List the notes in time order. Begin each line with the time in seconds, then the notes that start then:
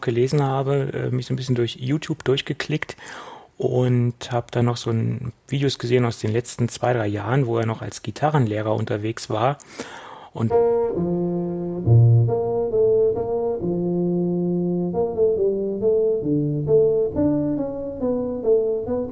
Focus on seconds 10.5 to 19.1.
10.50 A#3
10.95 F3
11.85 A#2
12.27 A#3
12.70 A3
13.15 A#3
13.61 F3
14.93 A#3
15.15 A3
15.36 G3
15.81 A3
16.22 D3
16.66 A3
17.15 D4
17.56 C#4
18.00 B3
18.43 A3
18.86 B3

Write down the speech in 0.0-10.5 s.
gelesen habe, äh, mich so ein bisschen durch YouTube durchgeklickt und habe dann noch so ein Videos gesehen aus den letzten zwei, drei Jahren, wo er noch als Gitarrenlehrer unterwegs war. Und